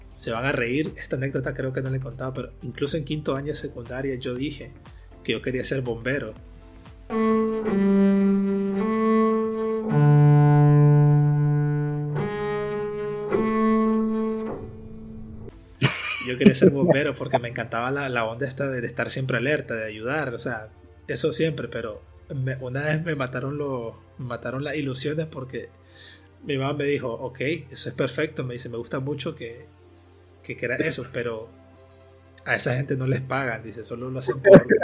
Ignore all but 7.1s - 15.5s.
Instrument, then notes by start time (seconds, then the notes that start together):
double bass
7.10 A3
7.68 G3
8.80 A3
9.91 D3
12.19 G#3
13.34 A3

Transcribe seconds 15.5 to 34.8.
yo quería ser bombero porque me encantaba la, la onda esta de, estar siempre alerta, de ayudar, o sea, eso siempre, pero me, una vez me mataron, lo, me mataron las ilusiones porque mi mamá me dijo, ok, eso es perfecto, me dice, me gusta mucho que, que quiera eso, pero a esa gente no les pagan, dice, solo lo hacen por,